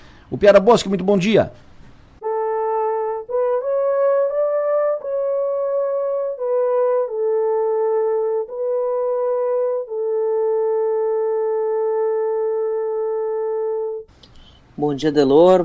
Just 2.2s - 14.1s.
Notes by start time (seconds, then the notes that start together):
2.21 A4
3.28 B4
3.61 C#5
4.30 D5
5.01 C#5
6.38 B4
7.08 A4
8.48 B4
9.87 A4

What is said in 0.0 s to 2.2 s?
O Piara Bosque, muito bom dia.